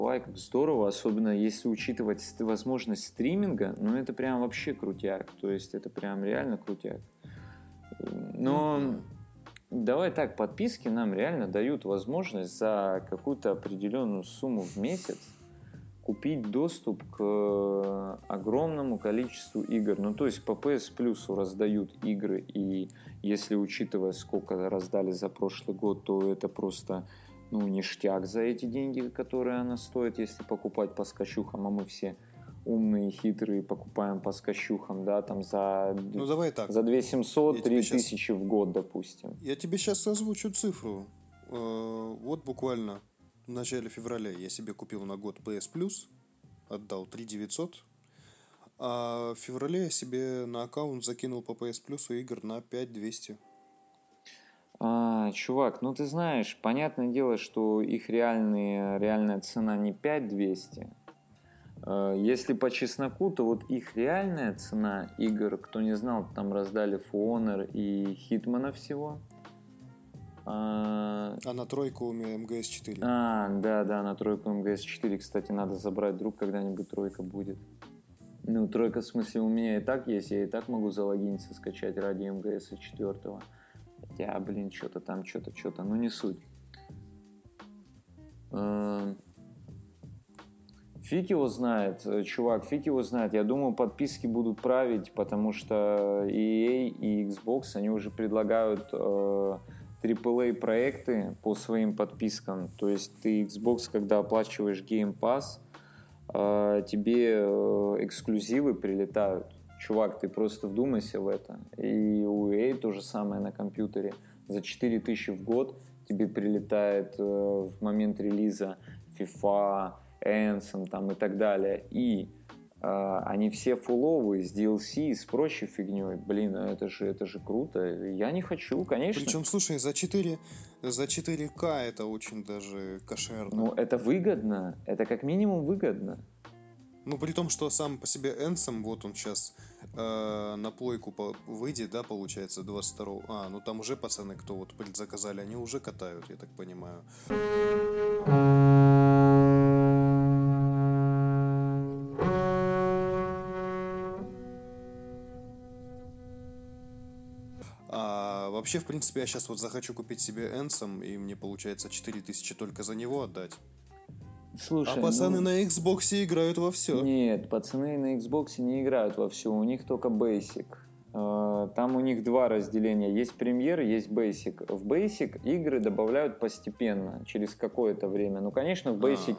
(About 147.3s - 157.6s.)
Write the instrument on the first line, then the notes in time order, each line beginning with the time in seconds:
double bass
147.30 G#3
148.27 C#3
152.22 F#3
154.18 B3